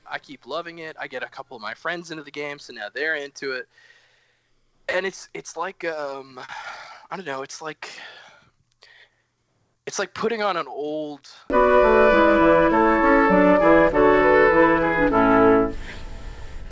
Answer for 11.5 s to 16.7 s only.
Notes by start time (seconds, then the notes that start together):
11.50 B3 F#4 B4 D5
11.82 A3
12.10 G#3 E4
12.39 E3
12.70 A3 A4 C#5
13.02 C#4
13.29 F#3 D4 D5
13.59 E3 E4 G#4
13.91 D3 F#4 A4 C#5
14.21 B4
14.50 E3 E4
14.81 G#4
14.97 D4
15.10 A2 C#4 E4 A4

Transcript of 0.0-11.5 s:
I keep loving it. I get a couple of my friends into the game, so now they're into it. And it's it's like um, I don't know. It's like it's like putting on an old